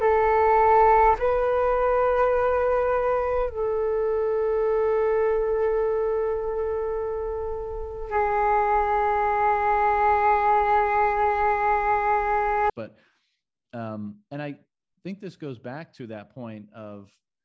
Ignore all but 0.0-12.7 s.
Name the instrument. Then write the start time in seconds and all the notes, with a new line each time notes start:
flute
0.00 A4
1.19 B4
3.49 A4
8.10 G#4